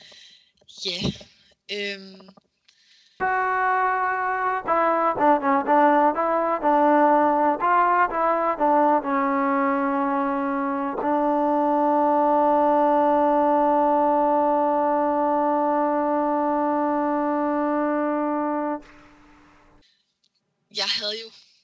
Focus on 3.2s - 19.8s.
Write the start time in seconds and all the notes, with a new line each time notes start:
3.20 F#4
4.66 E4
5.18 D4
5.41 C#4
5.66 D4
6.14 E4
6.61 D4
7.60 F4
8.10 E4
8.58 D4
9.02 C#4
11.01 D4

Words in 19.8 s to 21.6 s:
jeg havde jo,